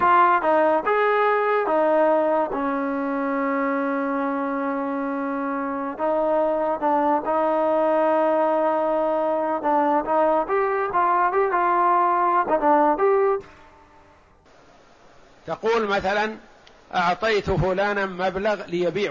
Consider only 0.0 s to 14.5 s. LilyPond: \new Staff \with { instrumentName = "trombone" } { \time 4/4 \tempo 4 = 143 f'4 dis'4 gis'2 | dis'2 cis'2~ | cis'1~ | cis'2~ cis'16 dis'4.~ dis'16~ |
dis'16 d'4 dis'2~ dis'8.~ | dis'2. d'4 | dis'4 g'4 f'4 g'8 f'8~ | f'4.~ f'16 dis'16 d'4 g'4 | }